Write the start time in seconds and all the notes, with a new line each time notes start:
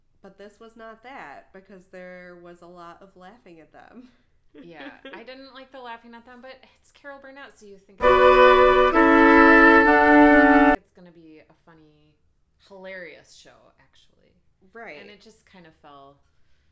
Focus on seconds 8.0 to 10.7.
8.00 B3 F#4 B4 D5
8.92 C#4 E4 A4 E5
9.84 D4 F#5
10.30 C#4